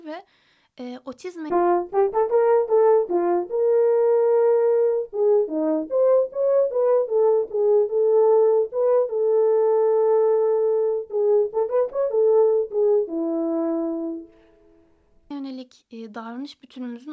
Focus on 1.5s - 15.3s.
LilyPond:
\new Staff \with { instrumentName = "horn" } { \time 4/4 \tempo 4 = 150 f'4 g'8 a'8 ais'4 a'4 | f'4 ais'2.~ | ais'4 gis'4 dis'4 c''4 | cis''4 b'4 a'4 gis'4 |
a'2 b'4 a'4~ | a'1 | gis'4 a'8 b'8 cis''8 a'4. | gis'4 e'2. | }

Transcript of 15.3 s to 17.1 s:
yönelik e, davranış bütünümüzün